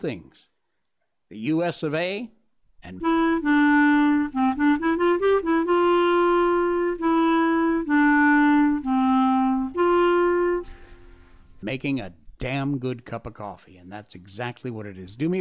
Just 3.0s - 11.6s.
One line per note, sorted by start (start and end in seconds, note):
3.00 3.41 E4
3.41 4.29 D4
4.32 4.54 C4
4.55 4.77 D4
4.78 4.96 E4
4.96 5.18 F4
5.19 5.41 G4
5.42 5.64 E4
5.64 6.97 F4
6.98 7.84 E4
7.84 8.81 D4
8.81 9.70 C4
9.74 10.62 F4